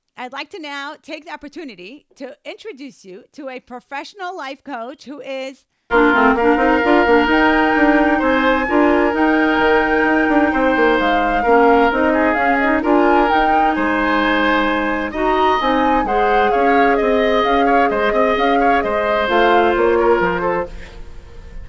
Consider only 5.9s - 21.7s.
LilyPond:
<<
  \new Staff \with { instrumentName = "flute" } { \time 4/4 \tempo 4 = 130 ais'4 f''2 g''4~ | g''4 gis''2 g''4~ | g''2. f''4~ | f''4 dis''4 f''8 dis''8 gis''4 |
g''4 gis''2. | ais''4 gis''4 fis''4 f''4 | dis''4 f''4 dis''4 f''4 | dis''4 f''4 cis''4 c''4 | }
  \new Staff \with { instrumentName = "oboe" } { \time 4/4 f'4 ais'2.~ | ais'4 c''4 ais'2~ | ais'2 c''2 | ais'4. gis'4. ais'4~ |
ais'4 c''2. | dis''2 c''4 cis''4 | dis''4. cis''8 c''8 dis''4 cis''8 | c''2~ c''8 ais'4 a'8 | }
  \new Staff \with { instrumentName = "clarinet" } { \time 4/4 d'8 c'8 d'8 dis'8 f'8 d'8 dis'4~ | dis'2 f'4 dis'4~ | dis'1 | cis'4 dis'4 cis'8 dis'8 f'4 |
dis'1 | fis'4 dis'4 gis'2~ | gis'1~ | gis'4 f'2. | }
  \new Staff \with { instrumentName = "bassoon" } { \time 4/4 ais8 a8 ais8 c'8 d'8 ais8 dis'4 | d'4 c'4 d'4 dis'4 | dis4 dis'8 d'8 c'8 ais8 gis4 | ais4 c'4 cis'4 d'4 |
dis'4 gis2. | dis'4 c'4 gis4 cis'4 | c'4 cis'4 gis8 c'8 cis'4 | gis4 a4 ais4 f4 | }
>>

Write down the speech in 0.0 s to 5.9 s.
I'd like to now take the opportunity to introduce you to a professional life coach who is